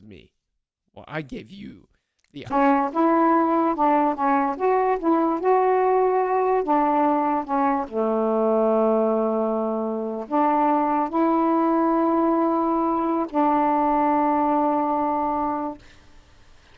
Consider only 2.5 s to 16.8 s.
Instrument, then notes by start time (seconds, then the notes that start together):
saxophone
2.50 C#4
2.93 E4
3.75 D4
4.14 C#4
4.57 F#4
4.98 E4
5.39 F#4
6.63 D4
7.44 C#4
7.88 A3
10.28 D4
11.09 E4
13.29 D4